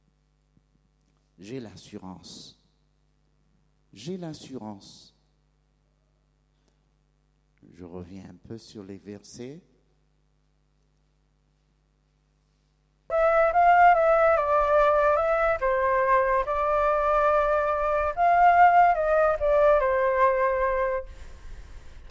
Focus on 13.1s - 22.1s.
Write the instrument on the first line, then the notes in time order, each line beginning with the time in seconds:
flute
13.10 E5
13.53 F5
13.94 E5
14.36 D5
15.16 E5
15.60 C5
16.45 D5
18.15 F5
18.94 D#5
19.40 D5
19.79 C5